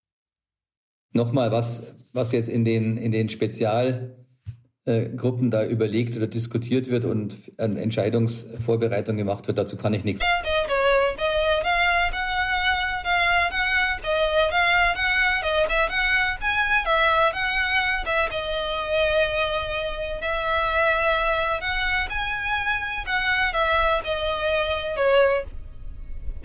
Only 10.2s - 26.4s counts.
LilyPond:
\new Staff \with { instrumentName = "violin" } { \time 4/4 \tempo 4 = 126 f''8 dis''8 cis''4 dis''4 f''4 | fis''2 f''4 fis''4 | dis''4 f''4 fis''4 dis''8 e''8 | fis''4 gis''4 e''4 fis''4~ |
fis''8 e''8 dis''2.~ | dis''4 e''2. | fis''4 gis''2 fis''4 | e''4 dis''2 cis''4 | }